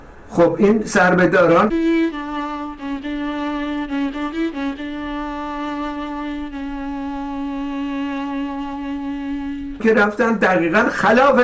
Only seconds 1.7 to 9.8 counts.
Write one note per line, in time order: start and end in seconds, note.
1.70 2.11 E4
2.11 2.77 D4
2.79 3.01 C#4
3.03 3.88 D4
3.88 4.10 C#4
4.13 4.32 D4
4.32 4.52 E4
4.52 4.74 C#4
4.77 6.51 D4
6.51 9.79 C#4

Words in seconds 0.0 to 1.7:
خب این سربداران